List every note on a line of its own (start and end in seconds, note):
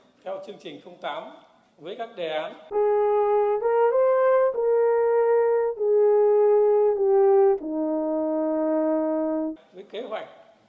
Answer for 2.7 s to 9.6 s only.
2.71 3.61 G#4
3.61 3.91 A#4
3.91 4.53 C5
4.54 5.76 A#4
5.76 6.96 G#4
6.96 7.57 G4
7.60 9.56 D#4